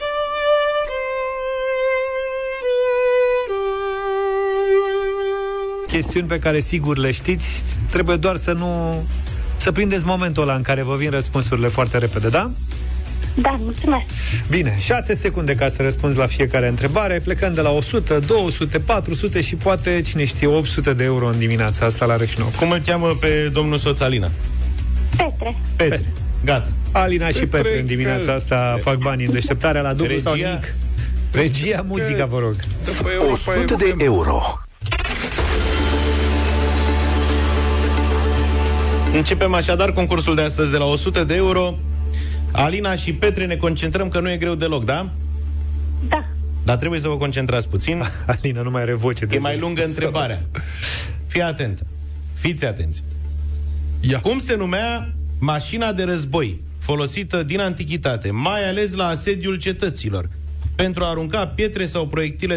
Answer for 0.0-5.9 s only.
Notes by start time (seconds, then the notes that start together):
0.00 D5
0.88 C5
2.61 B4
3.47 G4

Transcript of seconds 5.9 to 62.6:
chestiuni pe care sigur le știți, trebuie doar să nu să prindeți momentul ăla în care vă vin răspunsurile foarte repede, da? Da, mulțumesc. Bine, 6 secunde ca să răspunzi la fiecare întrebare, plecând de la 100, 200, 400 și poate, cine știe, 800 de euro în dimineața asta la Reșnov. Cum îl cheamă pe domnul soț Alina? Petre. Petre. Gata. Alina și Petre, Petre în dimineața asta fac bani în deșteptarea la dublu sau Regia? nimic. Regia, muzica, vă rog. După Europa 100 de FM. euro. Începem așadar concursul de astăzi de la 100 de euro. Alina și Petre ne concentrăm că nu e greu deloc, da? Da. Dar trebuie să vă concentrați puțin. Alina nu mai are voce. E mai lungă întrebarea. Fii atentă. Fiți atenți. Ia. Cum se numea mașina de război folosită din antichitate, mai ales la asediul cetăților, pentru a arunca pietre sau proiectile